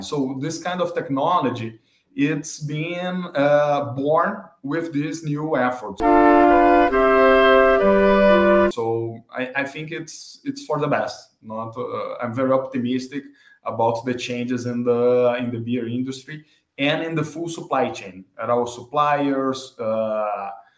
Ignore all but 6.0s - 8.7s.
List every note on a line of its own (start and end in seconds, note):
6.00 6.89 D4
6.00 6.89 F4
6.00 6.45 A4
6.00 6.90 F5
6.49 6.91 B4
6.89 7.79 C4
6.89 8.23 G4
6.89 7.79 C5
6.89 7.79 E5
7.79 8.71 G3
7.79 8.68 B4
7.79 8.68 D5
8.29 8.71 F4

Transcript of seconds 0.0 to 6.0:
So this kind of technology it's being uh, born with this new effort.